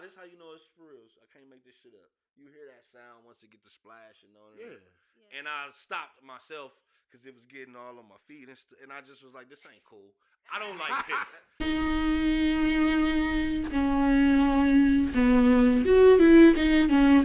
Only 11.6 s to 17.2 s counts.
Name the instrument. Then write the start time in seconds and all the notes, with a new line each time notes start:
viola
11.60 D#4
13.71 C#4
15.14 B3
15.85 F#4
16.19 E4
16.56 D#4
16.89 C#4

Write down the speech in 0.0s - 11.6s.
This how you know it's for real. I can't make this shit up. You hear that sound once it get the splash and all that. Yeah. Yeah. And I stopped myself because it was getting all on my feet and, st- and I just was like, this ain't cool. I don't like piss.